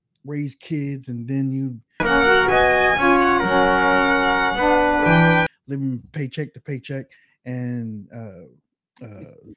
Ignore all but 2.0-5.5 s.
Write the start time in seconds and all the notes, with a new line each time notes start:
2.00 A#3 C#4 A#4 F#5
2.24 F#4
2.48 B3 D#5 G#5
2.97 C#4 F4 C#5
3.20 F#5
3.39 F#3 C#4 A#4
4.54 B3 D4 B4
5.04 E3 G5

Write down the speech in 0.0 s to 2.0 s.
raise kids and then you